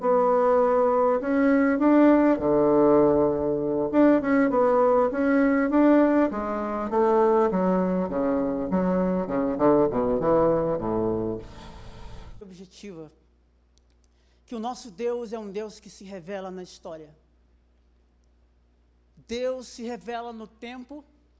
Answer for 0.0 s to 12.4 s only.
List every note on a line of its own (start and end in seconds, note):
0.00 1.20 B3
1.20 1.79 C#4
1.79 2.39 D4
2.39 3.89 D3
3.91 4.21 D4
4.21 4.50 C#4
4.50 5.10 B3
5.11 5.69 C#4
5.69 6.29 D4
6.31 6.90 G#3
6.90 7.50 A3
7.50 8.09 F#3
8.09 8.69 C#3
8.70 9.27 F#3
9.27 9.57 C#3
9.57 9.87 D3
9.90 10.19 B2
10.19 10.78 E3
10.78 11.38 A2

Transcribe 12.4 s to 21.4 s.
objetiva que o nosso Deus é um Deus que se revela na história. Deus se revela no tempo